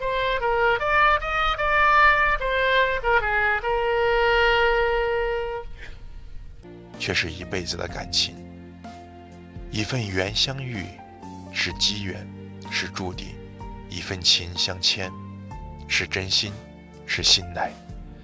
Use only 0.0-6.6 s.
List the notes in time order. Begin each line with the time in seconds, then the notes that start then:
0.00 C5
0.40 A#4
0.79 D5
1.20 D#5
1.57 D5
2.39 C5
3.03 A#4
3.21 G#4
3.62 A#4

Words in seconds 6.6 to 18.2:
却是一辈子的感情。一份缘相遇，是机缘，是注定；一份情相牵，是真心，是信赖。